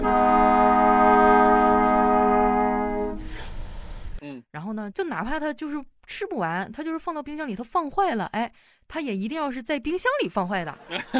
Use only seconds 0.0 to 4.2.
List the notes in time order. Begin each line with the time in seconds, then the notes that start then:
0.00 G#3 B3 D#4 G#4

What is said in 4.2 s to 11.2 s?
嗯，然后呢，就哪怕他就是吃不完，他就是放到冰箱里，他放坏了，哎，他也一定要是在冰箱里放坏的，